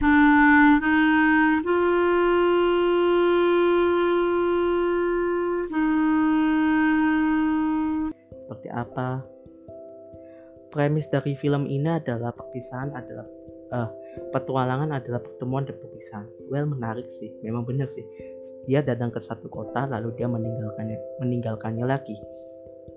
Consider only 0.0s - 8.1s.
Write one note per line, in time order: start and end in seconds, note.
0.01 0.80 D4
0.80 1.61 D#4
1.63 5.68 F4
5.69 8.12 D#4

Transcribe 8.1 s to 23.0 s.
seperti apa. Premis dari film ini adalah perpisahan adalah uh, petualangan adalah pertemuan dan perpisahan. Well menarik sih, memang benar sih. Dia datang ke satu kota lalu dia meninggalkannya meninggalkannya lagi.